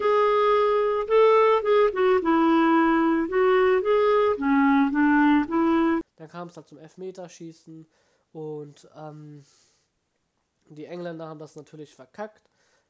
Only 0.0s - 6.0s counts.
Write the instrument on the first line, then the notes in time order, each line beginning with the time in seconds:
clarinet
0.00 G#4
1.07 A4
1.62 G#4
1.92 F#4
2.21 E4
3.28 F#4
3.81 G#4
4.36 C#4
4.90 D4
5.48 E4